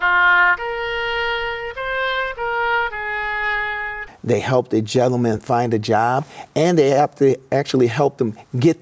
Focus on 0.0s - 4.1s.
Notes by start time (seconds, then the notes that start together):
0.00 F4
0.57 A#4
1.76 C5
2.36 A#4
2.90 G#4